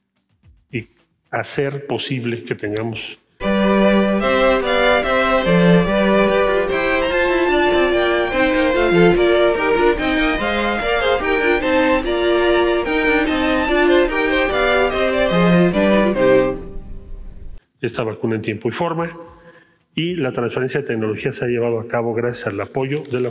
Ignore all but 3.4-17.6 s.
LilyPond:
<<
  \new Staff \with { instrumentName = "violin" } { \time 4/4 \tempo 4 = 146 d''2 e''4 f''4 | e''4 d''2. | g''8. ais''16 a''2 g''4~ | g''4 f''4 d''4 ais'4 |
g''4 f''2 g''4 | a''4 ais''2 g''4 | a''2 g''4 f''4 | dis''8 d''8 dis''4 d''4 c''4 | }
  \new Staff \with { instrumentName = "violin" } { \time 4/4 b'2 c''4 d''4 | c''2 b'2 | c''2 d''2 | c''4. a'8 ais'2 |
dis''2 d''8 c''8 ais'4 | c''4 d''2 ais'4 | dis''4 d''8 c''8 ais'8 c''8 d''4 | c''2 b'4 g'4 | }
  \new Staff \with { instrumentName = "viola" } { \time 4/4 g'1~ | g'4 a'4 g'2~ | g'4 f'2. | dis'4 f'2 g'8 f'8 |
dis'4 c''4 ais'8 gis'8 g'8 f'8 | dis'4 f'2 dis'4~ | dis'4 f'4 g'2~ | g'4 gis'8 f'8 d'8 dis'16 f'16 dis'4 | }
  \new Staff \with { instrumentName = "cello" } { \time 4/4 g2 c'4 b4 | c'4 f4 g4 g'8 f'8 | e'4 f'8 e'8 d'8 c'8 ais4 | c'8 ais8 a8 f8 ais4 dis'8 d'8 |
c'8 ais8 gis4 ais4 dis'8 d'8 | c'4 ais2 dis'8 d'8 | c'4 d'4 dis'4 b4 | c'4 f4 g4 c4 | }
>>